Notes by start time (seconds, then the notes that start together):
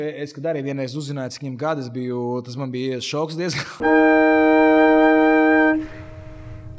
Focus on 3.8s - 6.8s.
3.80 D#4 A#4 G5